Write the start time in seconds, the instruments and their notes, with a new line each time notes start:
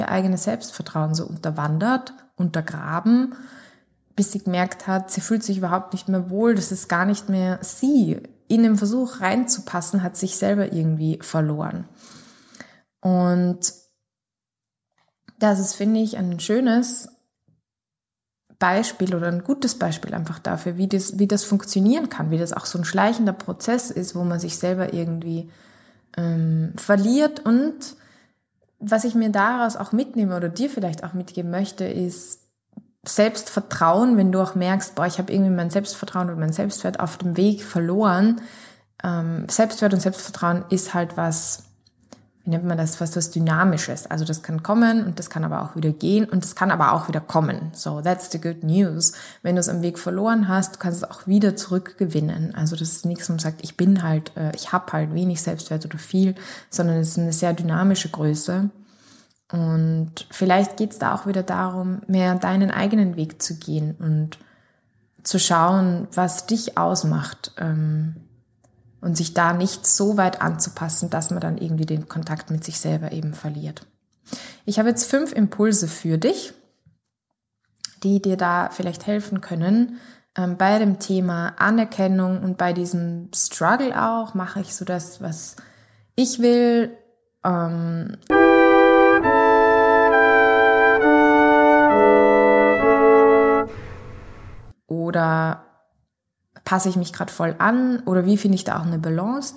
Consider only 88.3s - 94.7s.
88.30 tuba E4, trombone G4, horn B4, trumpet G5
89.21 tuba C#4, trombone E4, horn A4, trumpet A5
90.11 trumpet G5
91.00 tuba D4, trombone D4, trumpet F#5
91.89 tuba G#3, horn B4, trumpet E5
92.77 tuba A3, trombone C#4, horn A4